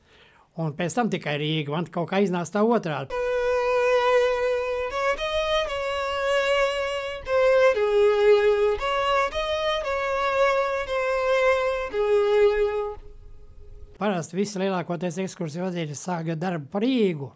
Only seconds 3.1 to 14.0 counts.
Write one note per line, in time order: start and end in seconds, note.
3.10 4.90 B4
4.90 5.16 C#5
5.17 5.67 D#5
5.67 7.22 C#5
7.26 7.74 C5
7.74 8.78 G#4
8.79 9.31 C#5
9.32 9.83 D#5
9.83 10.86 C#5
10.86 11.90 C5
11.91 12.94 G#4